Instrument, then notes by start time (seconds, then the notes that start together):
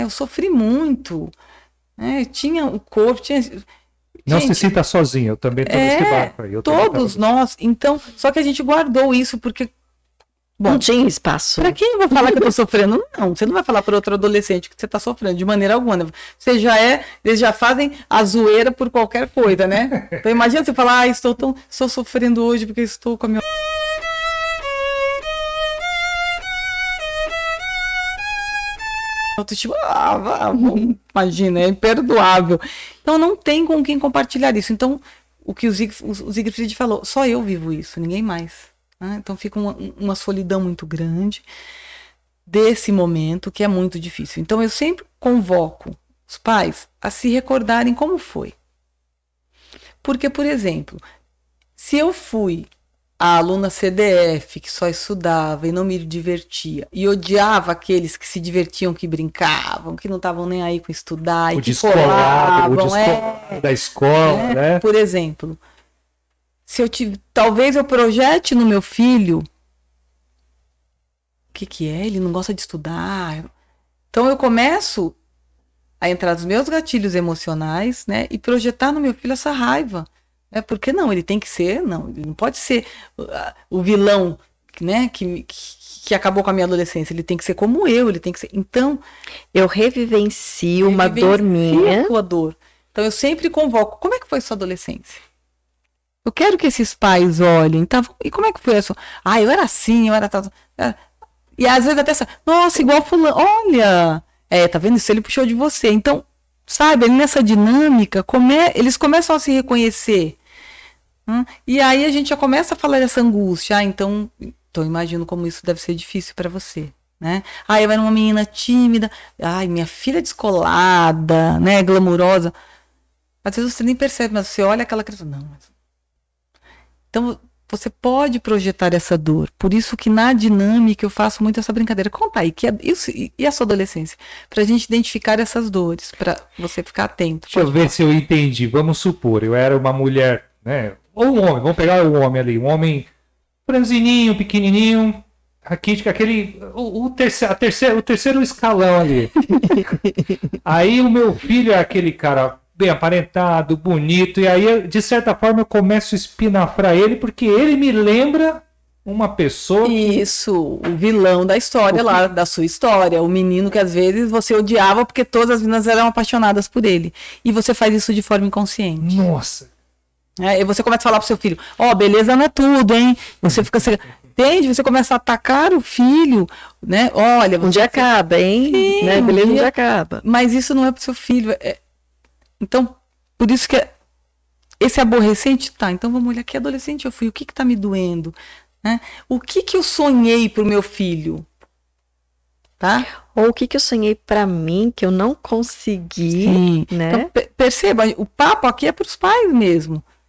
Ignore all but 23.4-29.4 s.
violin
23.40 D#5
24.01 E5
24.61 C#5
25.22 D#5
25.80 F5
26.41 F#5
26.99 D#5
27.29 E5
27.59 F#5
28.17 G#5
28.78 A5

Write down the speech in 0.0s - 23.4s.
Eu sofri muito, né? Tinha o corpo, tinha não gente, se sinta sozinho, eu também estou é, nesse barco aí. todos nós. Então, só que a gente guardou isso porque. Bom, não tinha espaço. Para quem eu vou falar que eu tô sofrendo? Não, você não vai falar para outro adolescente que você tá sofrendo, de maneira alguma. Você já é, eles já fazem a zoeira por qualquer coisa, né? Então imagina você falar, ah, estou tão, estou sofrendo hoje porque estou com a minha